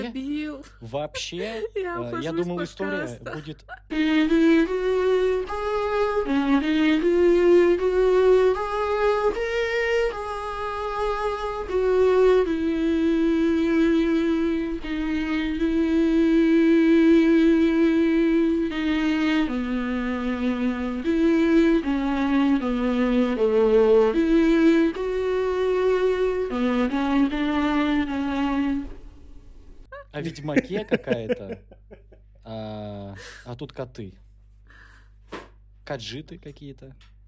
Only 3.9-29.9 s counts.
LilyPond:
\new Staff \with { instrumentName = "viola" } { \time 4/4 \tempo 4 = 77 dis'8 e'8 fis'4 gis'4 cis'8 dis'8 | f'4 fis'4 gis'4 ais'4 | gis'2 fis'4 e'4~ | e'2 dis'4 e'4~ |
e'2. dis'4 | b2 e'4 cis'4 | b4 a4 e'4 fis'4~ | fis'4 b8 cis'8 d'4 cis'4 | }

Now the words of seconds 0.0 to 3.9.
загнобил. Вообще, Я э, я думал, история будет